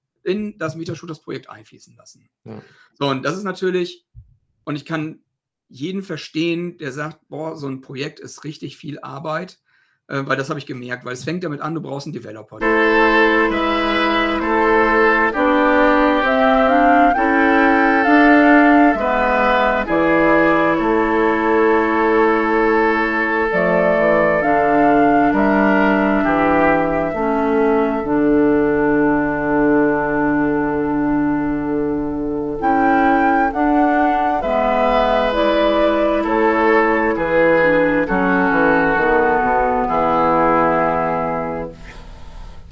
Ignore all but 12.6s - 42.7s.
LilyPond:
<<
  \new Staff \with { instrumentName = "flute" } { \time 4/4 \tempo 4 = 66 c''4 e''4 c''4 d''4 | e''8 f''8 g''4 f''4 e''4 | d''4 cis''2. | d''4 f''4 e''2~ |
e''4 fis''2.~ | fis''2 g''4 fis''4 | e''4 d''4 cis''4 b'4 | a'2 gis'2 | }
  \new Staff \with { instrumentName = "oboe" } { \time 4/4 a'4 b'4 a'4 g'4~ | g'4 a'2 b'4 | gis'4 a'2.~ | a'2 ais'4 g'4 |
a'1~ | a'1 | b'2 a'4 gis'4 | fis'2 e'2 | }
  \new Staff \with { instrumentName = "clarinet" } { \time 4/4 e'2. d'4 | c'8 d'8 e'4 d'4 b4 | e'1 | a4 d'2. |
cis'4 d'2.~ | d'2 e'4 d'4 | b4 e'2~ e'8 d'8 | cis'4 b2. | }
  \new Staff \with { instrumentName = "bassoon" } { \time 4/4 a4 gis4 a4 b4 | c'4 cis'4 d'4 gis4 | e4 a2. | f8 e8 d4 g4 e4 |
a4 d2.~ | d2 cis'4 d'4 | gis2 a4 e4 | fis8 e8 dis8 b,8 e2 | }
>>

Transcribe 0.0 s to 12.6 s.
in das Metashooters-Projekt einfließen lassen. Ja. So, und das ist natürlich, und ich kann jeden verstehen, der sagt, boah, so ein Projekt ist richtig viel Arbeit, äh, weil das habe ich gemerkt, weil es fängt damit an, du brauchst einen Developer,